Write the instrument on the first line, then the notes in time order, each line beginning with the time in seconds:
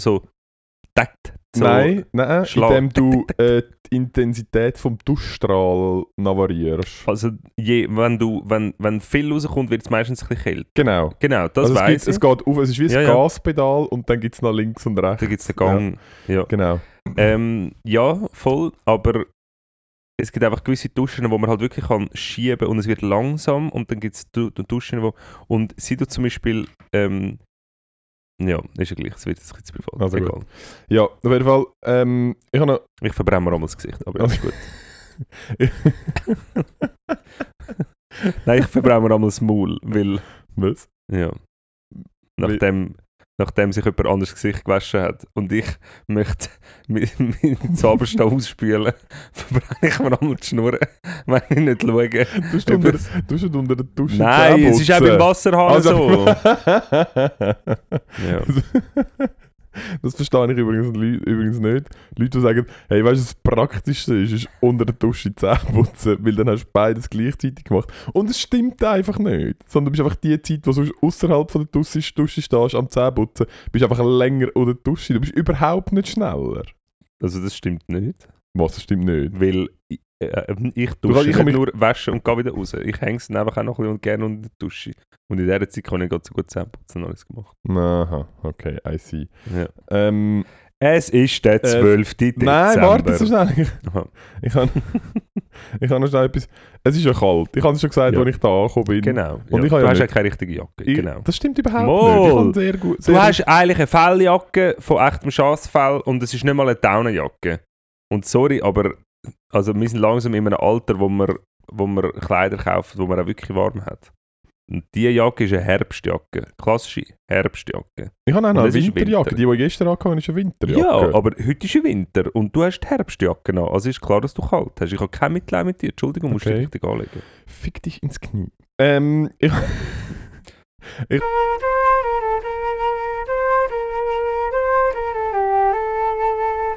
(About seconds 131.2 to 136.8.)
flute
131.20 A#4
131.61 C5
132.02 A#4
132.20 A4
132.43 A#4
133.27 C5
133.69 A#4
134.51 C5
134.94 A#4
135.13 A4
135.32 G4
135.72 A4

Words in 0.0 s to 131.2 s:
so takt, so nein, nein, Schlag. indem du äh, die Intensität vom Duschstrahl noch variierst. Also je, wenn du wenn, wenn viel rauskommt, wird es meistens ein bisschen kälter. Genau. Genau, das also es, weiß es geht auf, es ist wie ein Ja, ja. Gaspedal und dann gibt es noch links und rechts. da gibt es den Gang. Ja. Genau. Ähm, ja, voll, aber es gibt einfach gewisse Duschen, wo man halt wirklich kann schieben und es wird langsam und dann gibt es du du- Duschen, wo und sie du zum Beispiel ähm, ja, ist ja gleich, es wird jetzt ein privat. Also gut. Ja, auf jeden Fall. Ähm, ich habe. Ich verbrenne mir einmal das Gesicht, aber alles gut. Nein, ich verbrenne mir einmal das Maul, weil Was? Ja. Nachdem, nachdem sich jemand anderes Gesicht gewaschen hat und ich möchte meinen Zauberstab ausspülen, verbrenne ich mir einmal die Schnur, wenn ich nicht schaue. Du Ob unter, du unter der Dusche Nein, es ist auch beim Wasserhahn Also- so. Ja. Das verstehe ich übrigens, übrigens nicht. Leute, die sagen, hey, weißt du, das Praktischste ist, ist unter der Dusche Zähne putzen, weil dann hast du beides gleichzeitig gemacht. Und es stimmt einfach nicht. Sondern du bist einfach die Zeit, wo du außerhalb von der Dusche, Dusche stehst, am Zähneputzen, bist einfach länger unter der Dusche. Du bist überhaupt nicht schneller. Also das stimmt nicht. Was, das stimmt nicht. Weil äh, ich Du dusche kannst- ich kann nicht mich- nur waschen und gehe wieder raus. Ich hänge es dann einfach auch noch ein bisschen und gerne unter die Dusche. Und in dieser Zeit kann ich gerade so gut zusammenputzen und alles gemacht. Aha, okay, I see. Ja. Ähm, Es ist der 12. Dezember. nein, warte so schnell. Ich, ich habe ich hab noch schnell etwas... Es ist ja kalt. Ich habe es schon gesagt, Ja. als ich da angekommen bin. Genau. Und ja. ich du ja hast ja keine richtige Jacke. Ich, genau. Das stimmt überhaupt Mal. nicht. Ich sehr gut... Du Sehr hast eigentlich eine Felljacke von echtem Schafsfell und es ist nicht mal eine Daunenjacke. Und sorry, aber also wir sind langsam in einem Alter, wo man, wo man Kleider kauft, wo man auch wirklich warm hat. Und diese Jacke ist eine Herbstjacke. Klassische Herbstjacke. Ich habe auch noch eine Winterjacke. Winter. Die, die ich gestern habe, ist eine Winterjacke. Ja, aber heute ist ja Winter und du hast die Herbstjacke an. Also ist klar, dass du kalt hast. Ich habe kein Mitleid mit dir. Entschuldigung, musst du Okay. richtig anlegen. Fick dich ins Knie. Ähm, ich... ich